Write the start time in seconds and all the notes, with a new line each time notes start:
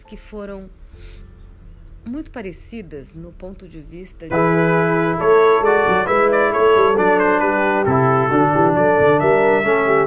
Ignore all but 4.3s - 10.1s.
4.30 E3 E4 G#4 B4
5.18 A3 A4 C#5
5.61 G#3 F#4 D5
5.87 F#3
6.06 G#3 E4 B4 E5
6.31 D5
6.52 A3 A4 C#5
6.76 G3
6.96 F#3 D4 D5
7.19 C5
7.39 G3 G4 B4
7.85 C3 E4 A4
8.28 D3 D4 F#4
8.53 E3 G4
8.74 F#3 A4 D5
8.99 D3
9.19 G3 A#4 E5
9.63 A3 C#4 A4
9.86 G4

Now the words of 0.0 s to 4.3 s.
que foram muito parecidas no ponto de vista